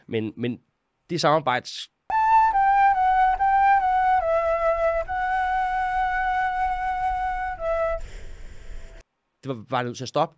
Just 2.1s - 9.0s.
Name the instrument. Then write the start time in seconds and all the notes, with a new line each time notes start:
flute
2.10 A5
2.52 G5
2.93 F#5
3.38 G5
3.79 F#5
4.20 E5
5.06 F#5
7.57 E5